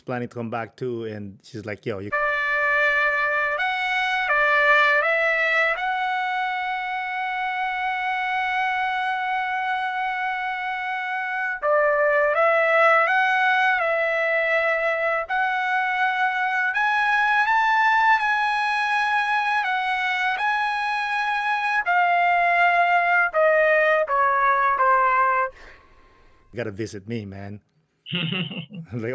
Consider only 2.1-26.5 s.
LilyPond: \new Staff \with { instrumentName = "trumpet" } { \time 4/4 \tempo 4 = 82 d''2 fis''4 d''4 | e''4 fis''2.~ | fis''1~ | fis''4 d''4 e''4 fis''4 |
e''2 fis''2 | gis''4 a''4 gis''2 | fis''4 gis''2 f''4~ | f''4 dis''4 cis''4 c''4 | }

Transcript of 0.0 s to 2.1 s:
planning to come back to, and she's like, "Yo, you